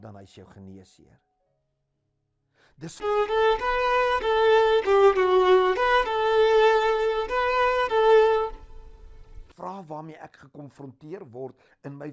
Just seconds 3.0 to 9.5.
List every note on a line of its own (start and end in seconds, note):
3.00 3.28 G#4
3.28 3.58 A4
3.59 4.21 B4
4.21 4.83 A4
4.85 5.15 G4
5.16 5.76 F#4
5.76 6.05 B4
6.05 7.27 A4
7.28 7.88 B4
7.88 8.50 A4